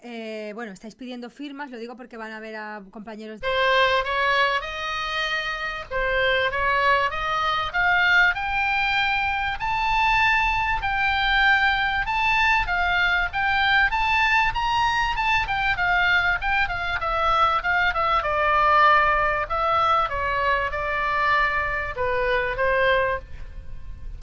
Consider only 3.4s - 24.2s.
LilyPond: \new Staff \with { instrumentName = "oboe" } { \time 4/4 \tempo 4 = 97 c''4 cis''4 dis''2 | c''4 cis''4 dis''4 f''4 | g''2 a''2 | g''2 a''4 f''4 |
g''4 a''4 ais''4 a''8 g''8 | f''4 g''8 f''8 e''4 f''8 e''8 | d''2 e''4 cis''4 | d''2 b'4 c''4 | }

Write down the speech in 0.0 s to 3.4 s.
eh, bueno, estáis pidiendo firmas, lo digo porque van a ver a compañeros